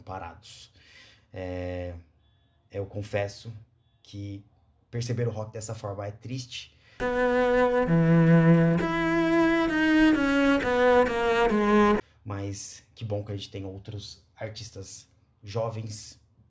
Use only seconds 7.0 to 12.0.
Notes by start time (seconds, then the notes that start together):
7.00 B3
7.87 E3
8.81 E4
9.69 D#4
10.14 C#4
10.63 B3
11.07 A#3
11.50 G#3